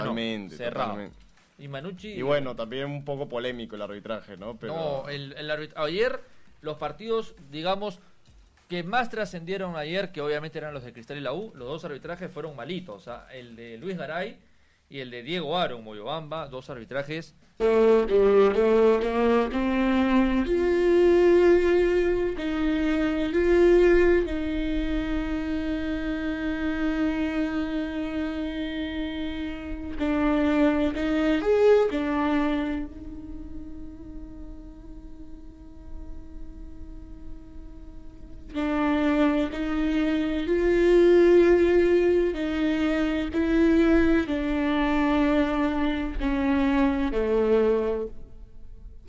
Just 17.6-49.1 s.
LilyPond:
\new Staff \with { instrumentName = "viola" } { \time 4/4 \tempo 4 = 63 a8 g8 a8 ais8 c'4 f'4~ | f'4 dis'4 f'4 dis'4~ | dis'1~ | dis'4 d'4 dis'8 gis'8 d'4 |
dis'1~ | dis'2 d'4 dis'4 | f'2 dis'4 e'4 | d'2 cis'4 a4 | }